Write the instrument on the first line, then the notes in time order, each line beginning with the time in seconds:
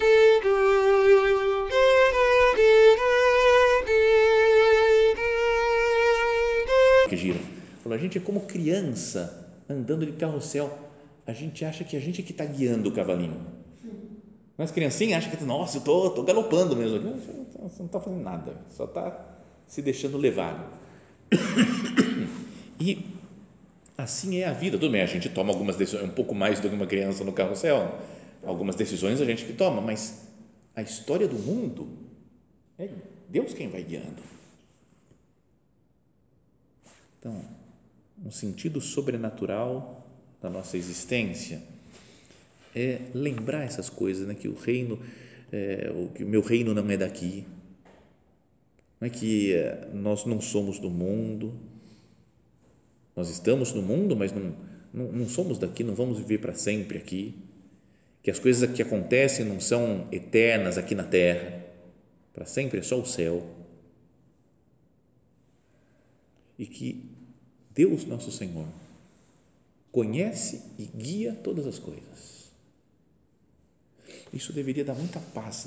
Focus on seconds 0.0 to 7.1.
violin
0.00 A4
0.42 G4
1.70 C5
2.12 B4
2.56 A4
2.96 B4
3.86 A4
5.15 A#4
6.67 C5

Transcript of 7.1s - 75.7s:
que gira. Falou, a gente é como criança andando de carrossel. A gente acha que a gente é que está guiando o cavalinho. Mas criancinha acha que, nossa, eu estou galopando mesmo. Você não está fazendo nada, só está se deixando levar. E assim é a vida. Tudo bem, a gente toma algumas decisões, um pouco mais do que uma criança no carrossel algumas decisões a gente que toma, mas a história do mundo é Deus quem vai guiando. Então, um sentido sobrenatural da nossa existência é lembrar essas coisas, né? que o reino, é, o, que o meu reino não é daqui, não é que é, nós não somos do mundo, nós estamos no mundo, mas não, não, não somos daqui, não vamos viver para sempre aqui que as coisas que acontecem não são eternas aqui na terra, para sempre é só o céu. E que Deus, nosso Senhor, conhece e guia todas as coisas. Isso deveria dar muita paz.